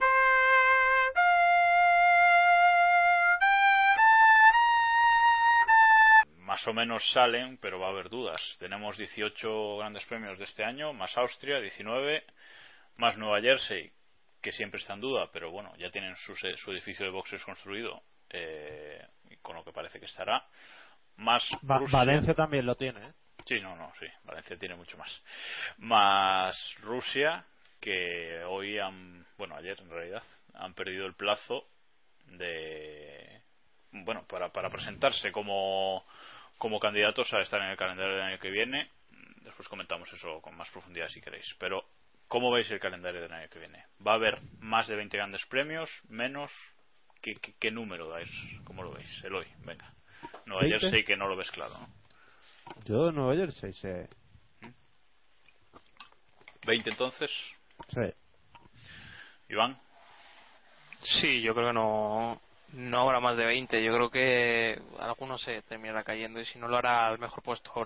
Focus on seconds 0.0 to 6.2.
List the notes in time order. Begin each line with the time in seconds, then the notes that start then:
0.01 C5
1.15 F5
3.40 G5
3.97 A5
4.53 A#5
5.67 A5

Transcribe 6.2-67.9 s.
más o menos salen, pero va a haber dudas. Tenemos 18 grandes premios de este año, más Austria, 19, más Nueva Jersey, que siempre está en duda, pero bueno, ya tienen su, su edificio de boxes construido, eh, con lo que parece que estará. Más Valencia también lo tiene, ¿eh? Sí, no, no, sí. Valencia tiene mucho más. Más Rusia, que hoy han, bueno, ayer en realidad, han perdido el plazo de, bueno, para, para presentarse como, como candidatos a estar en el calendario del año que viene. Después comentamos eso con más profundidad si queréis. Pero, ¿cómo veis el calendario del año que viene? ¿Va a haber más de 20 grandes premios? ¿Menos? ¿Qué, qué, número dais? ¿Cómo lo veis? Eloy, venga. No, ayer sé que no lo ves claro, ¿no? Yo Nueva Jersey, sí. ¿20 entonces? Sí. ¿Iván? Sí, yo creo que no, no habrá más de 20. Yo creo que alguno se terminará cayendo y si no lo hará al mejor puesto